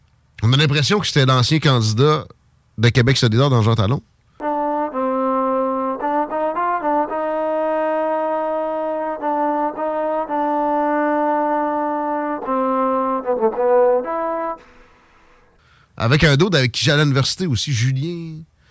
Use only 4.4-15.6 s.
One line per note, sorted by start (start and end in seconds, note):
4.40 4.91 D4
4.91 5.98 C4
6.00 6.27 D4
6.30 6.55 D#4
6.55 6.81 F4
6.81 7.08 D4
7.09 9.20 D#4
9.20 9.73 D4
9.76 10.27 D#4
10.27 12.41 D4
12.45 13.23 C4
13.23 13.36 B3
13.37 13.50 A3
13.56 14.03 B3
14.03 14.57 E4